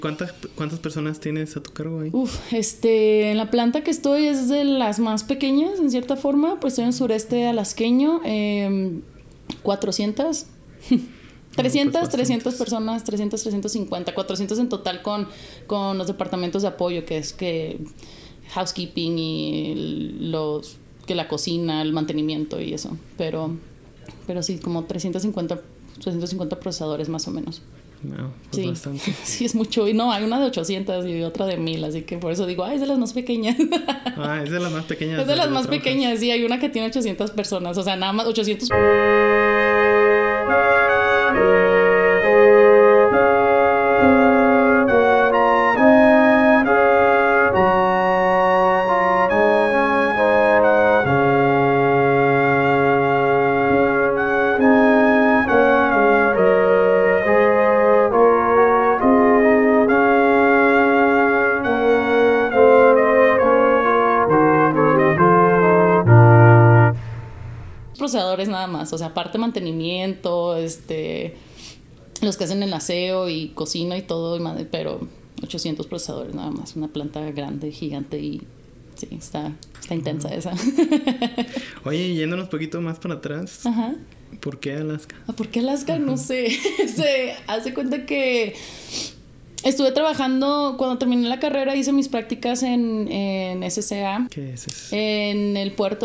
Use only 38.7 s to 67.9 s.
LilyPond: <<
  \new Staff \with { instrumentName = "trumpet" } { \time 4/4 \tempo 4 = 68 dis''2 f''8 fis''8 dis''4~ | dis''4 f''2 fis''8 ais''8 | gis''4 f''4 ais''2 | gis''4. fis''8 f''2~ |
f''4. fis''8 gis''4 fis''8 f''8 | dis''2 cis''4 dis''4 | f''2 fis''4 f''8 dis''8 | cis''4 c''8 cis''16 dis''16 c''4 ais'4 | }
  \new Staff \with { instrumentName = "horn" } { \time 4/4 c''2 cis''2 | c''4 cis''2. | dis''4 cis''2.~ | cis''4 c''4 gis'2~ |
gis'2. cis''4~ | cis''4 c''4 ais'4 gis'4~ | gis'2 ais'4 c''4~ | c''8 ais'4 a'16 g'16 a'4 f'4 | }
  \new Staff \with { instrumentName = "trombone" } { \time 4/4 gis'2. ais'4 | gis'2. fis'8 f'8 | dis'4 gis'4 fis'4. f'8 | dis'8 cis'8 dis'4 cis'2~ |
cis'2 dis'4 cis'4 | ais'4 gis'4 f'8 fis'8 f'8 dis'8 | cis'2. c'4 | cis'8 f'8 fis'8 c'8 f'8 dis'8 d'4 | }
  \new Staff \with { instrumentName = "tuba" } { \time 4/4 gis2 cis'4 fis4 | gis4 cis'4 c'4 ais4 | c'4 cis'4 fis2 | gis2 cis2~ |
cis4 cis'4 c'4 ais8 gis8 | fis4 gis4 ais4 c'4 | cis'2 ais4 a4 | ais4 dis4 f4 ais,4 | }
>>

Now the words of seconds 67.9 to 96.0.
procesadores nada más, o sea, aparte mantenimiento, este, los que hacen el aseo y cocina y todo, y madre, pero 800 procesadores nada más, una planta grande, gigante y sí, está, está intensa esa. Oye, yéndonos un poquito más para atrás, Ajá. ¿por qué Alaska? Ah, ¿Por qué Alaska? No sé. Se hace cuenta que estuve trabajando, cuando terminé la carrera, hice mis prácticas en, en SCA, ¿Qué es eso? en el puerto